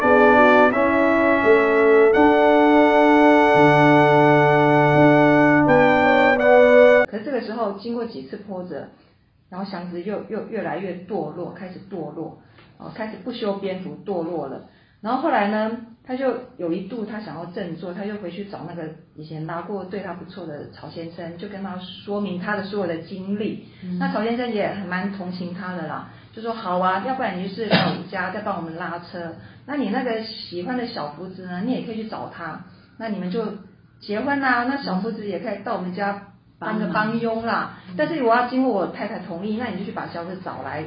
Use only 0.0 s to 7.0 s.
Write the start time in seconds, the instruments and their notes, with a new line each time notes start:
0.00 tuba B3, trombone D4, horn G#4, trumpet D5
0.36 horn F#4
0.71 tuba C#4, trombone C#4, horn E4, trumpet E5
1.43 tuba A3, horn A4
2.11 trombone D4, tuba D4, trumpet F#5
3.54 tuba D3
4.94 tuba D4
5.65 tuba B3, horn B4, trumpet G5
6.02 horn C#5
6.36 trombone B3, horn D5, trumpet F#5